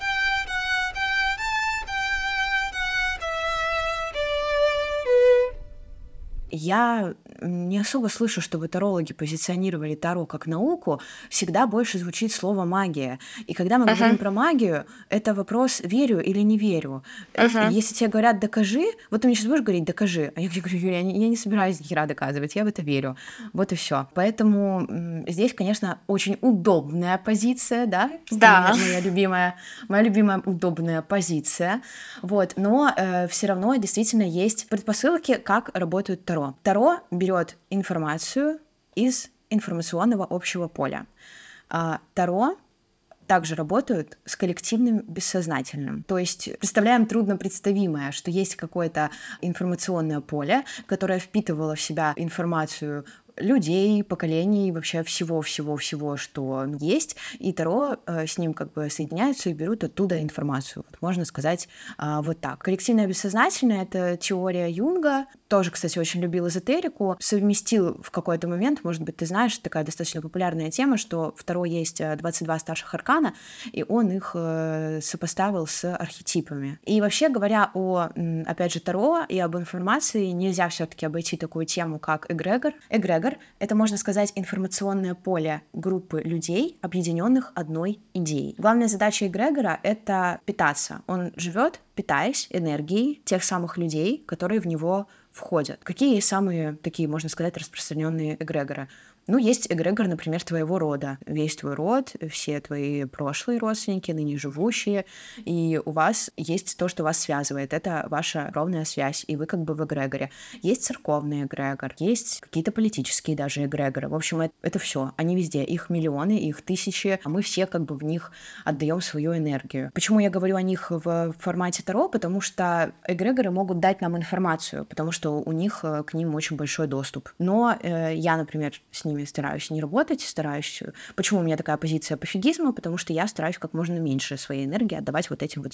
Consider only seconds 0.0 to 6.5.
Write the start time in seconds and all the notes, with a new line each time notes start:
0.00 G5
0.46 F#5
0.94 G5
1.37 A5
1.87 G5
2.72 F#5
3.20 E5
4.13 D5
5.05 B4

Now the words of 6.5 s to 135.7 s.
Я не особо слышу, чтобы тарологи позиционировали Таро как науку, всегда больше звучит слово магия. И когда мы uh-huh. говорим про магию, это вопрос верю или не верю. Uh-huh. Если тебе говорят докажи, вот ты мне сейчас будешь говорить, докажи. А я говорю, Юля, я не, я не собираюсь ни хера доказывать, я в это верю. Вот и все. Поэтому здесь, конечно, очень удобная позиция, да? Да. Моя любимая, моя любимая удобная позиция. Вот. Но э, все равно действительно есть предпосылки, как работают Таро. Таро берет информацию из информационного общего поля. А, Таро также работают с коллективным бессознательным. То есть представляем трудно представимое, что есть какое-то информационное поле, которое впитывало в себя информацию людей, поколений, вообще всего-всего-всего, что есть, и Таро э, с ним как бы соединяются и берут оттуда информацию. Вот можно сказать э, вот так. Коллективное бессознательное— это теория Юнга, тоже, кстати, очень любил эзотерику, совместил в какой-то момент, может быть, ты знаешь, такая достаточно популярная тема, что второй есть 22 э, старших аркана, и он их сопоставил с архетипами. И вообще говоря о, опять же, Таро и об информации, нельзя все таки обойти такую тему, как эгрегор. Эгрегор— это, можно сказать, информационное поле группы людей, объединенных одной идеей. Главная задача эгрегора— это питаться. Он живет, питаясь энергией тех самых людей, которые в него входят. Какие самые такие, можно сказать, распространенные эгрегоры? Ну, есть эгрегор, например, твоего рода. Весь твой род, все твои прошлые родственники, ныне живущие, и у вас есть то, что вас связывает. Это ваша ровная связь, и вы как бы в эгрегоре. Есть церковный эгрегор, есть какие-то политические даже эгрегоры. В общем, это, это все. Они везде. Их миллионы, их тысячи, а мы все как бы в них отдаем свою энергию. Почему я говорю о них в формате Таро? Потому что эгрегоры могут дать нам информацию, потому что у них э, к ним очень большой доступ. Но э, я, например, с ними ними стараюсь не работать, стараюсь... Почему у меня такая позиция пофигизма? Потому что я стараюсь как можно меньше своей энергии отдавать вот этим вот